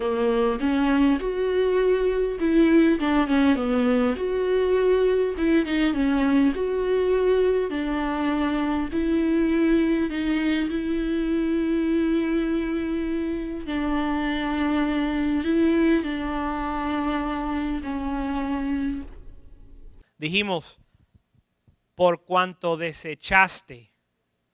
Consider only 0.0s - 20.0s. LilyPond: \new Staff \with { instrumentName = "viola" } { \time 4/4 \tempo 4 = 101 ais4 cis'4 fis'2 | e'4 d'8 cis'8 b4 fis'4~ | fis'4 e'8 dis'8 cis'4 fis'4~ | fis'4 d'2 e'4~ |
e'4 dis'4 e'2~ | e'2. d'4~ | d'2 e'4 d'4~ | d'2 cis'2 | }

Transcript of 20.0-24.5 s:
Dijimos, por cuanto desechaste